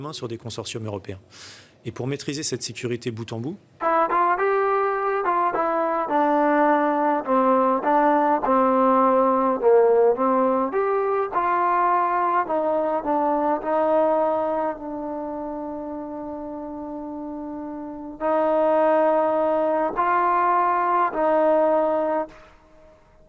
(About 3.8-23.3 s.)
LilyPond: \new Staff \with { instrumentName = "trombone" } { \time 4/4 \tempo 4 = 104 e'8 f'8 g'4. f'8 e'4 | d'2 c'4 d'4 | c'2 ais4 c'4 | g'4 f'2 dis'4 |
d'4 dis'2 d'4~ | d'1~ | d'4 dis'2. | f'2 dis'2 | }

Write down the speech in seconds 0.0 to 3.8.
main sur des consortiums européens. Et pour maîtriser cette sécurité bout en bout,